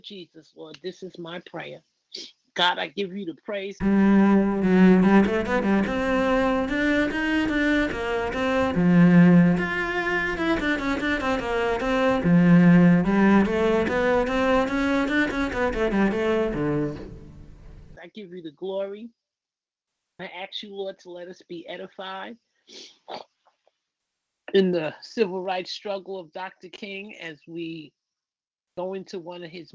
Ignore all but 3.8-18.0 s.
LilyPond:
\new Staff \with { instrumentName = "cello" } { \time 4/4 \tempo 4 = 146 g2 fis4 g8 a8 | b8 g8 c'2 d'4 | dis'4 d'4 ais4 c'4 | f2 f'2 |
e'8 d'8 cis'8 d'8 c'8 ais4 c'8~ | c'8 f2 g4 a8~ | a8 b4 c'4 cis'4 d'8 | cis'8 b8 a8 g8 a4 d4 | }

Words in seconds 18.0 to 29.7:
I give you the glory. I ask you, Lord, to let us be edified in the civil rights struggle of Dr. King as we go into one of his